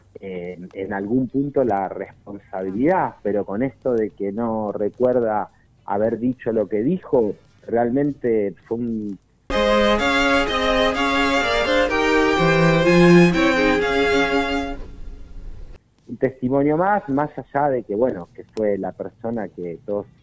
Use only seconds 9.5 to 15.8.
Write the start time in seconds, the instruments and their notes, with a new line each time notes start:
9.50 cello G#3, viola G#4, violin C5 D#5
9.98 cello C#4, violin C#5 F5
10.47 cello C4, violin D#5
10.94 cello C#4, violin C#5 F5
11.41 cello A#3, violin D5
11.65 cello D4, violin C5
11.88 cello D#4, viola G4, violin A#4 G5
12.36 cello E3, violin C5
12.83 cello F3, viola F4, violin G#5
13.31 cello C4, viola E4, violin C#5 G5
13.55 viola D#4, violin G#4
13.78 viola C#4, cello C#4, violin F5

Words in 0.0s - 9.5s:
eh, en algún punto la responsabilidad, pero con esto de que no recuerda haber dicho lo que dijo, realmente fue un,